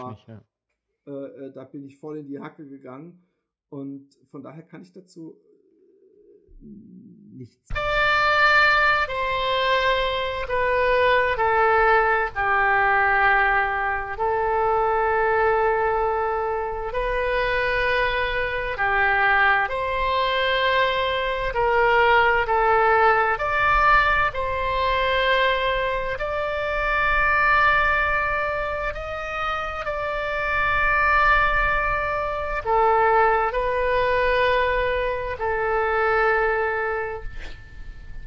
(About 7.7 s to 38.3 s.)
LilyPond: \new Staff \with { instrumentName = "oboe" } { \time 4/4 \tempo 4 = 65 d''4. c''4. b'4 | a'4 g'2 a'4~ | a'2 b'2 | g'4 c''2 ais'4 |
a'4 d''4 c''2 | d''2. dis''4 | d''2. a'4 | b'2 a'2 | }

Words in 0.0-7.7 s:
aber nicht. Ja. äh, äh, da bin ich voll in die Hacke gegangen. Und von daher kann ich dazu nichts